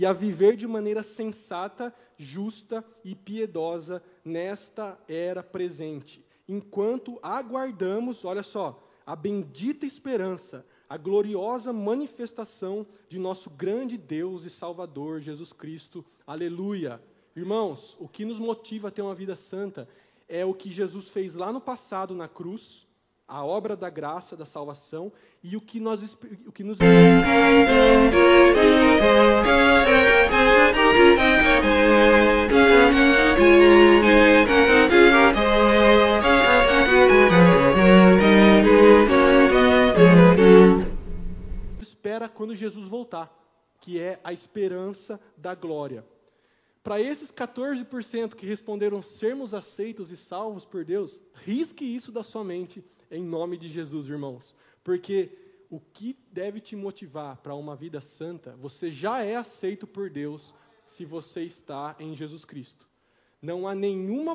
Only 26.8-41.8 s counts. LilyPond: <<
  \new Staff \with { instrumentName = "violin" } { \time 4/4 \tempo 4 = 137 f''2. cis''4 | dis''2 f''4 g''4 | gis''4 ais''4 g''4 gis''4~ | gis''4 f''4 fis''4 gis''8 ais''8~ |
ais''8 gis''4 fis''4 f''4 dis''8~ | dis''4. f''4 fis''4 gis''8 | fis''16 cis''4.~ cis''16 dis''4 b'4 | cis''4 dis''4 cis''8 b'8 a'4 | }
  \new Staff \with { instrumentName = "violin" } { \time 4/4 a'4 ais'4 c''4 ais'4 | gis'8 ais'8 c''4 cis''2 | c''4 ais'4 dis''8 cis''8 c''4~ | c''4 gis'4 cis''2~ |
cis''8 c''4 ais'4 gis'8 ais'8 c''8~ | c''4. cis''4. b'4~ | b'4 ais'2 gis'4 | fis'2 gis'4 fis'4 | }
  \new Staff \with { instrumentName = "viola" } { \time 4/4 c'4 cis'4 c'4 f'4 | dis'4 gis'2 ais'4 | gis'4 g'8 f'8 dis'2~ | dis'4 cis'4. dis'8 f'4~ |
f'8 dis'4 cis'8 dis'8 f'8 g'8 gis'8~ | gis'2~ gis'8 cis'8 fis'4 | gis'4 fis'4 dis'2 | cis'4 b4 gis4 cis'4 | }
  \new Staff \with { instrumentName = "cello" } { \time 4/4 f4 ais4 a4 ais4 | c'4 gis4 cis'4 c'8 ais8 | c'8 d'8 dis'8 cis'8 c'8 ais8 gis4~ | gis4 cis'8 b8 ais4 gis4~ |
gis4. ais8 c'8 cis'4 gis8~ | gis4. cis'8 b8 ais8 b8 gis8 | f8 cis8 fis4 g4 gis4 | ais4 b4 f4 fis4 | }
>>